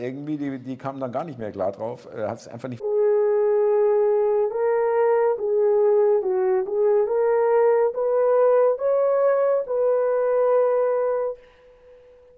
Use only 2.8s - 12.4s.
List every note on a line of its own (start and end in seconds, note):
2.80 4.50 G#4
4.50 5.36 A#4
5.38 6.22 G#4
6.22 6.65 F#4
6.66 7.07 G#4
7.07 7.93 A#4
7.94 8.78 B4
8.78 9.64 C#5
9.66 11.38 B4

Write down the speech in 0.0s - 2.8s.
irgendwie, die, die kam dann gar nicht mehr klar drauf, äh, hat es einfach nicht